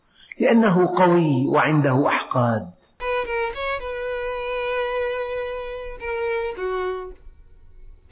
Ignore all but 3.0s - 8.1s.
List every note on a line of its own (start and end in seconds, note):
3.00 3.25 B4
3.25 3.52 A#4
3.54 3.79 C#5
3.79 5.98 B4
6.00 6.54 A#4
6.56 7.11 F#4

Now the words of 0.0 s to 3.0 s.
لأنه قوي وعنده أحقاد.